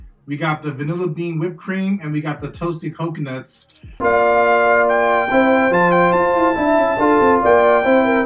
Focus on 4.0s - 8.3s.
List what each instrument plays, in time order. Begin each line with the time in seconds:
4.00 tuba A#3, trombone F4, horn D5, trumpet F5
4.88 trumpet G5
5.30 tuba C4, trombone E4, horn C5
5.70 tuba F3, trombone F4, trumpet A5
5.91 trumpet G5
6.12 tuba F4, trumpet A5
6.34 tuba E4
6.54 tuba D4, trombone E4, horn E5
6.77 tuba C#4
6.98 tuba D4, trombone F4, horn A4
7.20 tuba C4
7.42 tuba A#3, horn D5, trumpet G5
7.83 tuba C4, trombone E4, horn C5
8.04 horn A#4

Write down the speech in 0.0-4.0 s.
we got the vanilla bean whipped cream, and we got the toasted coconuts.